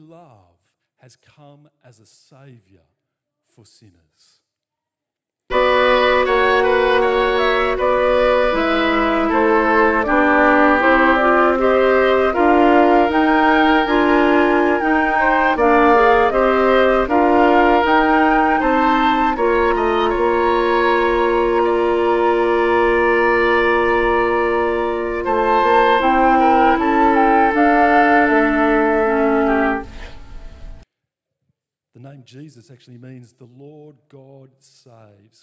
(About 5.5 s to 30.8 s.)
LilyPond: <<
  \new Staff \with { instrumentName = "flute" } { \time 4/4 \tempo 4 = 79 d''4 fis''4. e''8 d''4 | e''4 c''4 d''4 c''8 d''8 | dis''4 f''4 g''4 gis''4~ | gis''16 g''4 f''4 dis''4 f''8.~ |
f''16 g''4 a''4 ais''4.~ ais''16~ | ais''1~ | ais''2 a''4 g''4 | a''8 g''8 f''4 e''2 | }
  \new Staff \with { instrumentName = "oboe" } { \time 4/4 b'4 cis''8 b'8 cis''4 b'4~ | b'4 a'4 g'2 | c''4 ais'2.~ | ais'8. c''8 d''4 c''4 ais'8.~ |
ais'4~ ais'16 c''4 cis''8 dis''8 cis''8.~ | cis''4~ cis''16 d''2~ d''8.~ | d''2 c''4. ais'8 | a'2.~ a'8 g'8 | }
  \new Staff \with { instrumentName = "clarinet" } { \time 4/4 fis'1 | e'2 d'4 e'8 f'8 | g'4 f'4 dis'4 f'4~ | f'16 dis'4 d'8 gis'8 g'4 f'8.~ |
f'16 dis'2 f'4.~ f'16~ | f'1~ | f'2. e'4~ | e'4 d'2 cis'4 | }
  \new Staff \with { instrumentName = "bassoon" } { \time 4/4 b4 ais2 b4 | gis4 a4 b4 c'4~ | c'4 d'4 dis'4 d'4~ | d'16 dis'4 ais4 c'4 d'8.~ |
d'16 dis'4 c'4 ais8 a8 ais8.~ | ais1~ | ais2 a8 ais8 c'4 | cis'4 d'4 a2 | }
>>